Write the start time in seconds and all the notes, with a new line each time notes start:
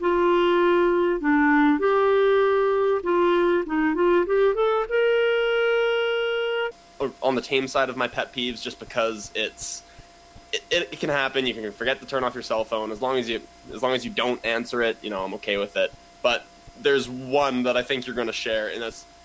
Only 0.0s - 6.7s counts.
0.00 F4
1.20 D4
1.79 G4
3.03 F4
3.66 D#4
3.94 F4
4.26 G4
4.54 A4
4.89 A#4